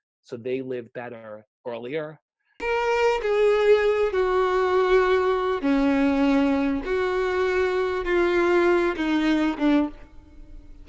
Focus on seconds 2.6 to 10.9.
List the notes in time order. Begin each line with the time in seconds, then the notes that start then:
2.60 A#4
3.22 G#4
4.12 F#4
5.61 C#4
6.85 F#4
8.04 F4
8.96 D#4
9.58 D4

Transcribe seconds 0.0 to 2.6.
so they live better earlier